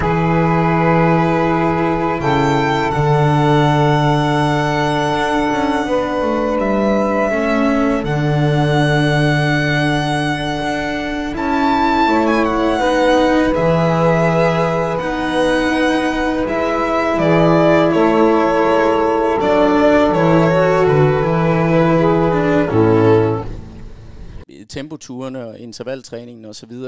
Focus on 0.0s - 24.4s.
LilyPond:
<<
  \new Staff \with { instrumentName = "violin" } { \time 4/4 \tempo 4 = 82 b'2. g''4 | fis''1~ | fis''4 e''2 fis''4~ | fis''2.~ fis''8 a''8~ |
a''8. gis''16 fis''4. e''4.~ | e''8 fis''2 e''4 d''8~ | d''8 cis''2 d''4 cis''8~ | cis''8 b'2~ b'8 a'4 | }
  \new Staff \with { instrumentName = "saxophone" } { \time 4/4 gis'2. a'4~ | a'1 | b'2 a'2~ | a'1~ |
a'8 cis''4 b'2~ b'8~ | b'2.~ b'8 gis'8~ | gis'8 a'2.~ a'8~ | a'2 gis'4 e'4 | }
  \new Staff \with { instrumentName = "cello" } { \time 4/4 e'1 | d'1~ | d'2 cis'4 d'4~ | d'2.~ d'8 e'8~ |
e'4. dis'4 gis'4.~ | gis'8 dis'2 e'4.~ | e'2~ e'8 d'4 e'8 | fis'4 e'4. d'8 cis'4 | }
  \new Staff \with { instrumentName = "double bass" } { \time 4/4 e2. cis4 | d2. d'8 cis'8 | b8 a8 g4 a4 d4~ | d2~ d8 d'4 cis'8~ |
cis'8 a4 b4 e4.~ | e8 b2 gis4 e8~ | e8 a4 gis4 fis4 e8~ | e8 d8 e2 a,4 | }
>>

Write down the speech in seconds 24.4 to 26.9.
tempoturene og intervaltræningen osv.,